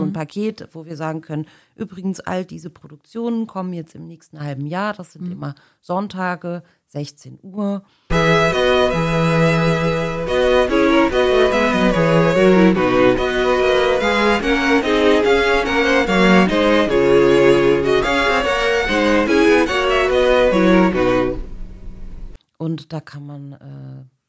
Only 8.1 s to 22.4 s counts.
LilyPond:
<<
  \new Staff \with { instrumentName = "violin" } { \time 4/4 \tempo 4 = 145 e''4 dis''4 e''2~ | e''4~ e''16 dis''4 cis''4 dis''8.~ | dis''16 e''8 dis''8 cis''2 b'8.~ | b'16 dis''2 f''4 fis''8.~ |
fis''16 dis''4 f''4 fis''4 f''8.~ | f''16 dis''4 cis''2~ cis''16 dis''8 | f''4 fis''2 gis''4 | fis''8 e''8 dis''4 cis''4 b'4 | }
  \new Staff \with { instrumentName = "violin" } { \time 4/4 b'1~ | b'2~ b'16 gis'8 ais'8 b'8.~ | b'2~ b'16 ais'4 fis'8.~ | fis'16 b'2. ais'8.~ |
ais'16 gis'2 ais'8 c''8 cis''8.~ | cis''16 c''4 gis'2~ gis'8. | cis''2 c''4 gis'4 | cis''4 b'4. ais'8 fis'4 | }
  \new Staff \with { instrumentName = "viola" } { \time 4/4 gis'4 fis'4 gis'2~ | gis'4~ gis'16 fis'4 e'4 fis'8.~ | fis'16 b4 gis'4 fis'8 e'8 dis'8.~ | dis'16 fis'2 gis'4 cis'8.~ |
cis'16 dis'4 cis'2 ais8.~ | ais16 dis'4 f'2~ f'16 fis'8 | gis'4 ais'4 dis'4 e'4 | fis'2 e'4 dis'4 | }
  \new Staff \with { instrumentName = "cello" } { \time 4/4 e4 b4 e2~ | e4~ e16 b4 cis'4 b8 a16~ | a16 gis8 fis8 e4 fis4 b,8.~ | b,16 b4 ais4 gis4 ais8.~ |
ais16 c'4 cis'4 ais4 fis8.~ | fis16 gis4 cis2~ cis8. | cis'8 c'8 ais4 gis4 cis'8 b8 | ais4 b4 fis4 b,4 | }
>>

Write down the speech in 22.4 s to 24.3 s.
Und da kann man, äh,